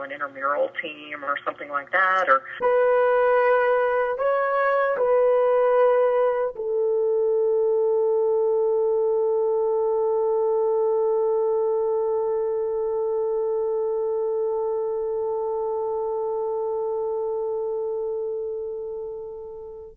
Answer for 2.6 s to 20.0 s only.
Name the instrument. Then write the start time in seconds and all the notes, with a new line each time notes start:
horn
2.60 B4
4.18 C#5
4.97 B4
6.55 A4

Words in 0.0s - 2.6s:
an intramural team or something like that, or,